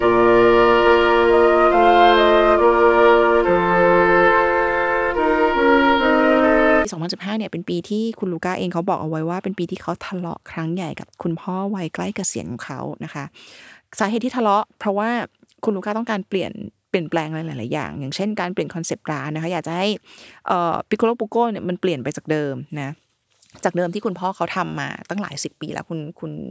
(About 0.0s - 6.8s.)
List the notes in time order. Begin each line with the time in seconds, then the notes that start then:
0.00 A#2 F4 A#4 D5
0.84 A#3
1.29 D#5
1.70 A3 C5 F5
2.16 D#5
2.57 A#3 A#4 D5
3.43 F3 A4 C5
4.30 F4
5.13 D#4 A#4
5.55 C#4
5.97 C4 D#4 D#5
6.41 A4